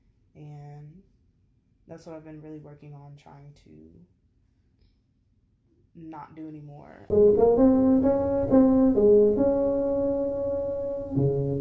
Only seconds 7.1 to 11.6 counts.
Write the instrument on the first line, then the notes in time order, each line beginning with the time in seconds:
tuba
7.10 G#3
7.37 A#3
7.57 C4
8.02 C#4
8.50 C4
8.95 G#3
9.36 C#4
11.16 C#3